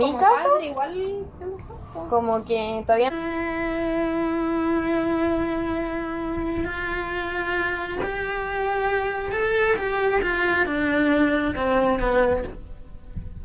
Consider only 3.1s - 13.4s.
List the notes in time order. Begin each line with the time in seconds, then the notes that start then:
3.10 E4
6.64 F4
8.02 G4
9.31 A4
9.76 G4
10.22 F4
10.66 D4
11.55 C4
11.99 B3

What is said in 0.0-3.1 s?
mi como caso- padre igual es mejor, po. como que todavía